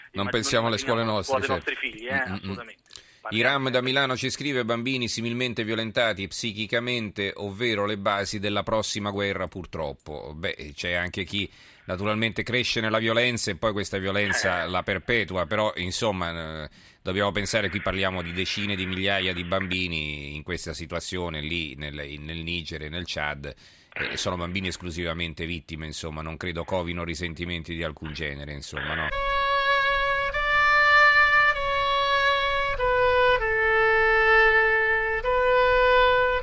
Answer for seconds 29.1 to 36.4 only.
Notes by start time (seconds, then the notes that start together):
29.10 C#5
30.32 D5
31.54 C#5
32.78 B4
33.39 A4
35.23 B4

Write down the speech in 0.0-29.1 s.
Non pensiamo alle scuole nostre. Certo. nostri figli, eh, mm-hmm. assolutamente. Iram da Milano ci scrive bambini similmente violentati psichicamente, ovvero le basi della prossima guerra purtroppo. Beh, c'è anche chi naturalmente cresce nella violenza e poi questa violenza la perpetua, però insomma eh, dobbiamo pensare, qui parliamo di decine di migliaia di bambini in questa situazione lì nel, nel Niger e nel Chad e sono bambini esclusivamente vittime, insomma, non credo covino risentimenti di alcun genere, insomma, no?